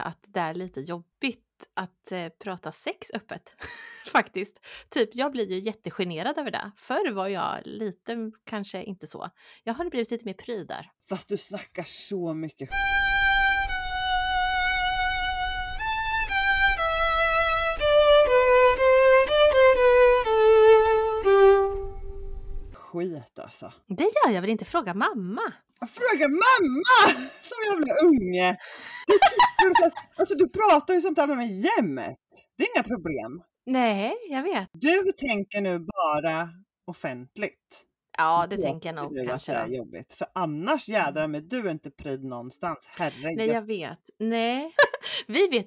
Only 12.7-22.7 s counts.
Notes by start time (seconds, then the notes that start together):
12.70 G5
13.68 F#5
15.78 A5
16.28 G5
16.77 E5
17.80 D5
18.26 B4
18.77 C5
19.27 D5
19.52 C5
19.75 B4
20.23 A4
21.22 G4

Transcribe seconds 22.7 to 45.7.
skit alltså. Det gör jag väl inte? Fråga mamma! Fråga mamma! Som jävla unge! Alltså du pratar ju sånt här med mig jämt. Det är inga problem. Nej, jag vet. Du tänker nu bara offentligt. Ja, det, det tänker jag nog kanske. Det är jobbigt. För annars jädrar med du är inte pryd någonstans. Herregud. Nej, jag vet. Nej, vi vet